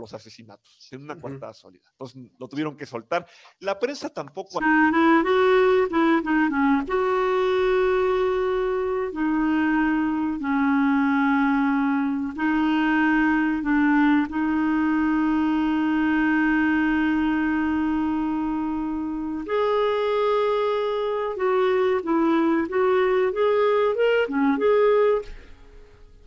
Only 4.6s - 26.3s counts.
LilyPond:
\new Staff \with { instrumentName = "clarinet" } { \time 4/4 \tempo 4 = 93 dis'8 e'8 fis'4 e'8 dis'8 cis'8 fis'8~ | fis'2. dis'4~ | dis'4 cis'2. | dis'2 d'4 dis'4~ |
dis'1~ | dis'2. gis'4~ | gis'2 fis'4 e'4 | fis'4 gis'4 ais'8 cis'8 gis'4 | }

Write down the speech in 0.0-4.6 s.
los asesinatos. Tenía una coartada sólida. Entonces lo tuvieron que soltar. La prensa tampoco